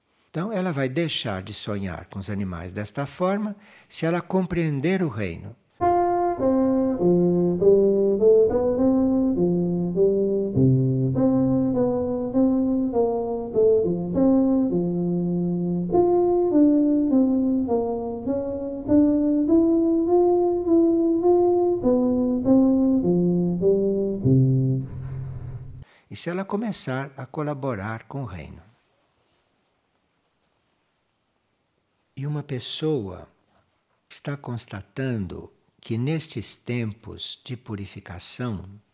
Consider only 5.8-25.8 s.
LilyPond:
\new Staff \with { instrumentName = "tuba" } { \time 4/4 \tempo 4 = 101 f'4 c'4 f4 g4 | a8 b8 c'4 f4 g4 | c4 c'4 b4 c'4 | ais4 a8 f8 c'4 f4~ |
f4 f'4 d'4 c'4 | ais4 cis'4 d'4 e'4 | f'4 e'4 f'4 b4 | c'4 f4 g4 c4 | }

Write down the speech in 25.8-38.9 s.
e se ela começar a colaborar com o reino. E uma pessoa está constatando que nestes tempos de purificação,